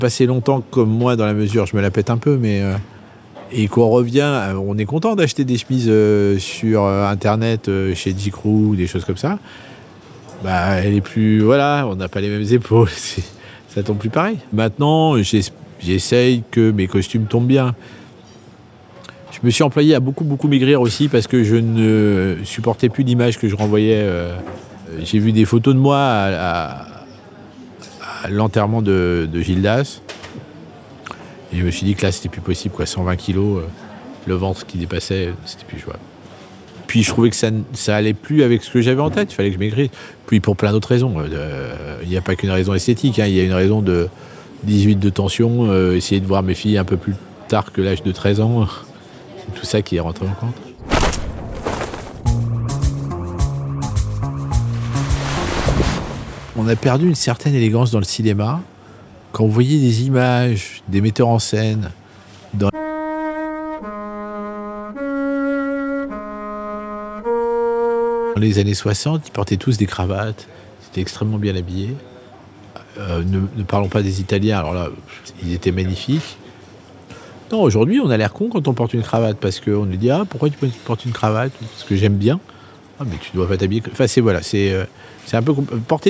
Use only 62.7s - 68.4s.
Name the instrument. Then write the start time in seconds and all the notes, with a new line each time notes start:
bassoon
62.73 D#4
63.81 G#3
64.94 C#4
66.09 G#3
67.23 A#3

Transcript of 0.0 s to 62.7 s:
passé longtemps comme moi dans la mesure, je me la pète un peu, mais. et qu'on revient, on est content d'acheter des chemises sur internet euh, chez J.Crew des choses comme ça. Bah, elle est plus. Voilà, on n'a pas les mêmes épaules, ça tombe plus pareil. Maintenant, j'es- j'essaye que mes costumes tombent bien. Je me suis employé à beaucoup, beaucoup maigrir aussi parce que je ne supportais plus l'image que je renvoyais. euh, J'ai vu des photos de moi à l'enterrement de, de Gildas. Et je me suis dit que là, c'était plus possible, quoi. 120 kilos, euh, le ventre qui dépassait, c'était plus jouable. Puis je trouvais que ça, ça allait plus avec ce que j'avais en tête, il fallait que je maigrisse. Puis pour plein d'autres raisons. euh, Il n'y a pas qu'une raison esthétique, hein, il y a une raison de 18 de tension, euh, essayer de voir mes filles un peu plus tard que l'âge de 13 ans. C'est tout ça qui est rentré en compte. On a perdu une certaine élégance dans le cinéma. Quand vous voyez des images des metteurs en scène dans